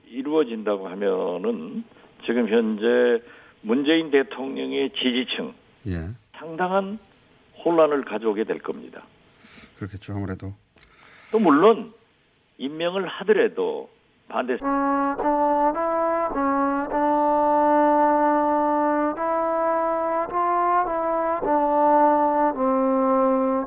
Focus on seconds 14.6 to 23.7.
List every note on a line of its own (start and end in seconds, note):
14.60 15.17 C#4
15.22 15.74 D4
15.74 16.30 E4
16.33 16.90 C#4
16.91 19.15 D4
19.15 20.29 E4
20.29 20.86 F4
20.86 21.42 E4
21.44 22.54 D4
22.54 23.66 C4